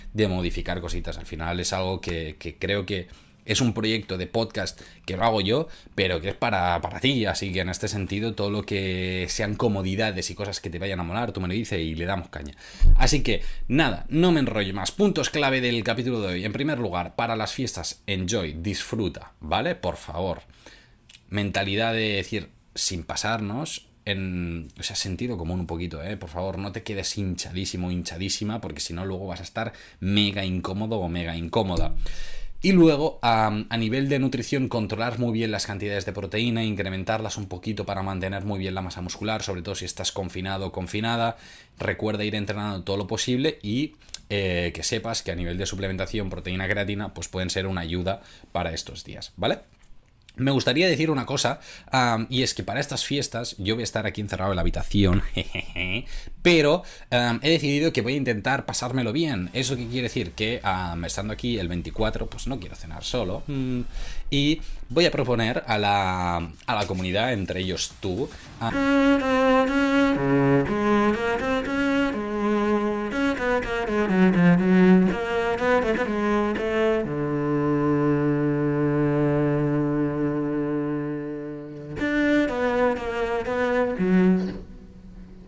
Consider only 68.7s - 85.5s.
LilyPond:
\new Staff \with { instrumentName = "cello" } { \time 4/4 \tempo 4 = 122 cis'4 c'4 cis'4 cis4 | gis4 ais8 c'8 cis'4 gis4~ | gis4 cis'8 b8 ais8 gis8 fis8 f8 | fis4 ais4 b8 a16 b16 gis4 |
a4 d2.~ | d1~ | d2. d'4 | b4 ais4 b4 fis4 | }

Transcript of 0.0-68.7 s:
modificar cositas. Al final es algo que, que creo que es un proyecto de podcast que lo hago yo, pero que es para, para ti. Así que en este sentido, todo lo que sean comodidades y cosas que te vayan a molar, tú me lo dices y le damos caña. Así que nada, no me enrollo más. Puntos clave del capítulo de hoy. En primer lugar, para las fiestas, enjoy, disfruta, ¿vale? Por favor. Mentalidad de decir, sin pasarnos, en, o sea, sentido común un poquito, ¿eh? Por favor, no te quedes hinchadísimo, hinchadísima, porque si no, luego vas a estar mega incómodo o mega incómoda. Y luego, a, nivel de nutrición, controlar muy bien las cantidades de proteína, incrementarlas un poquito para mantener muy bien la masa muscular, sobre todo si estás confinado o confinada. Recuerda ir entrenando todo lo posible y eh, que sepas que a nivel de suplementación, proteína creatina, pues pueden ser una ayuda para estos días, ¿vale? Me gustaría decir una cosa, y es que para estas fiestas yo voy a estar aquí encerrado en la habitación, pero he decidido que voy a intentar pasármelo bien. ¿Eso qué quiere decir? Que estando aquí el 24, pues no quiero cenar solo. Mm, y voy a proponer a la, a la comunidad, entre ellos tú,